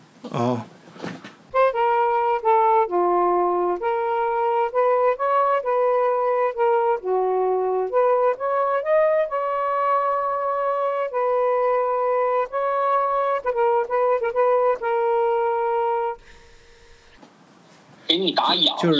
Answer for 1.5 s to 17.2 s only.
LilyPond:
\new Staff \with { instrumentName = "saxophone" } { \time 4/4 \tempo 4 = 131 c''8 ais'4. a'4 f'4~ | f'4 ais'2 b'4 | cis''4 b'2 ais'4 | fis'2 b'4 cis''4 |
dis''4 cis''2.~ | cis''4 b'2. | cis''2 b'16 ais'8. b'8. ais'16 | b'4 ais'2. | }